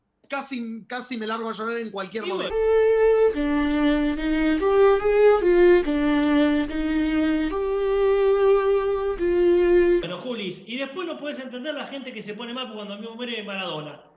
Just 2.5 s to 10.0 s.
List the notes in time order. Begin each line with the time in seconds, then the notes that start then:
2.50 A4
3.34 D4
4.17 D#4
4.60 G4
5.00 G#4
5.41 F4
5.84 D4
6.68 D#4
7.50 G4
9.19 F4